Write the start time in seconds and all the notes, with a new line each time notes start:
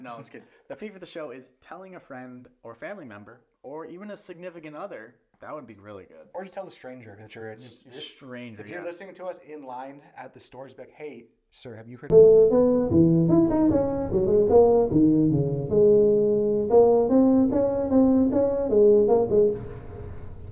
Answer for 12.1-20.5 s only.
12.10 A3
12.50 B3
12.90 E3
13.28 E4
13.50 D#4
13.70 C#4
14.12 F#3
14.26 G#3
14.49 A#3
14.91 D#3
15.30 C#3
15.69 G#3
16.69 A#3
17.09 C4
17.51 C#4
17.90 C4
18.31 C#4
18.69 G#3
19.07 A#3
19.29 G#3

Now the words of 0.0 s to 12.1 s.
No, I'm just kidding. The fee for the show is telling a friend or family member or even a significant other. That would be really good. Or just tell a stranger that you're just Stranger. If you're yeah. listening to us in line at the stores, be like, hey, sir, have you heard